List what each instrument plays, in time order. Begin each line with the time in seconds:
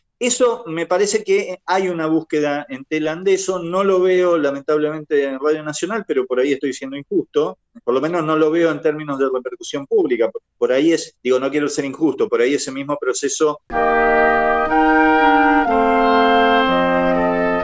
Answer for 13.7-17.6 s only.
13.70 bassoon D#3, clarinet A#3, oboe G4, flute D#5
14.66 clarinet D#4, bassoon D#4, oboe A#4, flute G5
15.19 clarinet D4
15.64 bassoon A3, clarinet C4, oboe C5, flute F5
16.67 bassoon F3, flute D#5
17.15 oboe A4